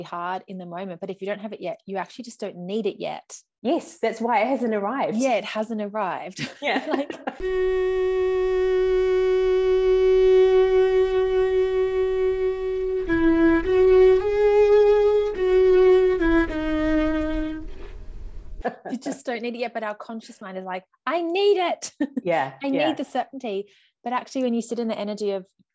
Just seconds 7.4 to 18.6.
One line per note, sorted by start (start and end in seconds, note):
7.40 13.06 F#4
13.07 13.63 E4
13.64 14.20 F#4
14.20 15.33 G#4
15.36 16.19 F#4
16.19 16.47 E4
16.48 17.61 D#4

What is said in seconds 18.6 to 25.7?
you just don't need it yet. But our conscious mind is like, I need it. Yeah. I yeah. need the certainty. But actually, when you sit in the energy of